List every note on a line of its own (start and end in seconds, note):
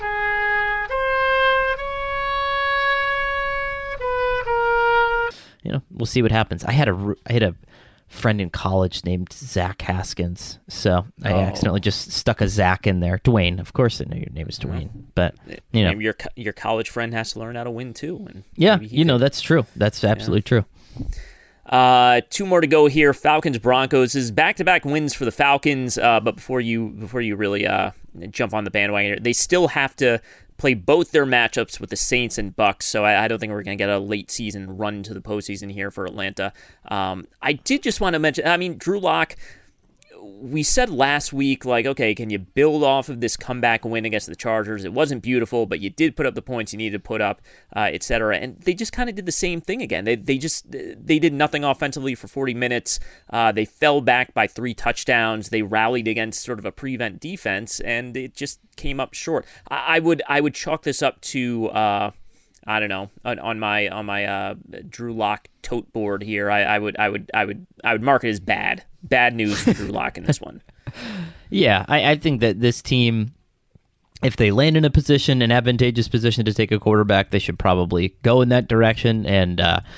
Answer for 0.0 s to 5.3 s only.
0.00 0.88 G#4
0.89 1.76 C5
1.76 3.97 C#5
3.99 4.44 B4
4.46 5.31 A#4